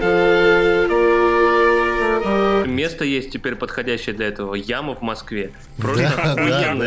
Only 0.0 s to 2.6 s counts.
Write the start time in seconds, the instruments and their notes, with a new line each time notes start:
0.00 bassoon F3, viola F4, violin A4, oboe F5
0.88 bassoon A#3, violin A#4, oboe D5
1.99 bassoon A3
2.19 bassoon G3, viola G4, oboe D#5